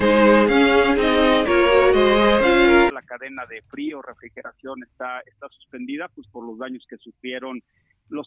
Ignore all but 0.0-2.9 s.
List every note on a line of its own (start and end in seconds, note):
0.00 0.48 G#3
0.00 0.48 D#4
0.00 1.45 G#4
0.00 0.47 C5
0.47 0.96 C#4
0.47 0.96 F5
0.96 1.45 C4
0.96 1.45 D#4
0.96 1.46 D#5
1.45 1.93 A#3
1.45 1.69 F4
1.45 1.94 A#4
1.45 1.92 C#5
1.69 2.17 F#4
1.92 2.40 G#3
1.92 2.67 C5
1.92 2.41 D#5
2.19 2.43 G#4
2.40 2.88 C#4
2.40 2.90 F4
2.40 2.90 F5
2.67 2.90 A#4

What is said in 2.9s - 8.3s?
la cadena de frío, refrigeración está, está suspendida pues por los daños que sufrieron los